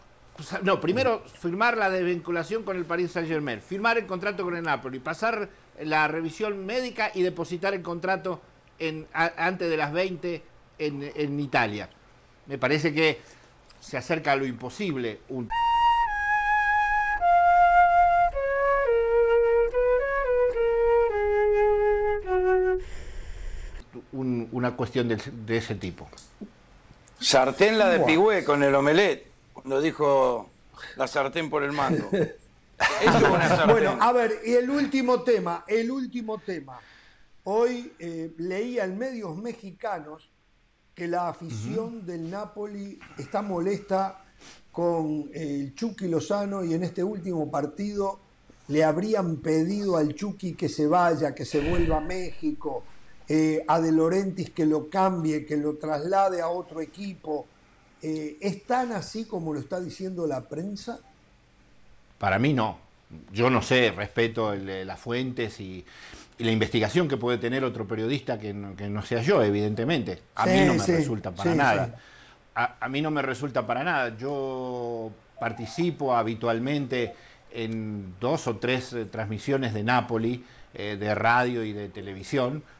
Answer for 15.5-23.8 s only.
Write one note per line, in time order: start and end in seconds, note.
15.50 16.06 A#5
16.06 17.18 G#5
17.19 18.31 F5
18.33 18.85 C#5
18.85 19.69 A#4
19.72 19.99 B4
19.99 20.24 C#5
20.24 20.52 B4
20.54 21.09 A#4
21.09 22.21 G#4
22.24 22.80 F#4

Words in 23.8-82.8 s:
una cuestión de, ese tipo. Sartén la de Pigüé con el omelet, cuando dijo la sartén por el mango. bueno, a ver, y el último tema, el último tema. Hoy eh, leía en medios mexicanos que la afición del Napoli está molesta con el Chucky Lozano y en este último partido le habrían pedido al Chucky que se vaya, que se vuelva a México, eh, a De Laurentiis que lo cambie, que lo traslade a otro equipo. Eh, ¿Es tan así como lo está diciendo la prensa? Para mí no. Yo no sé, respeto las fuentes y, la investigación que puede tener otro periodista que no, sea yo, evidentemente. A mí no me resulta para nada. a mí no me resulta para nada. Yo participo habitualmente en dos o tres eh, transmisiones de Napoli, eh, de radio y de televisión,